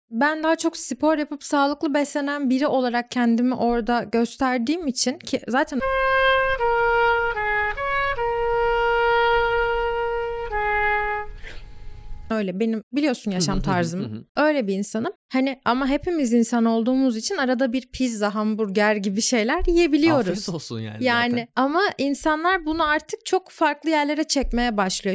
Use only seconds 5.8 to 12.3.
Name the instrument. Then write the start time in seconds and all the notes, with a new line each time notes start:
oboe
5.80 C5
6.58 A#4
7.34 G#4
7.76 C#5
8.16 A#4
10.50 G#4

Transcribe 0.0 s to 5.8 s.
Ben daha çok spor yapıp sağlıklı beslenen biri olarak kendimi orada gösterdiğim için ki zaten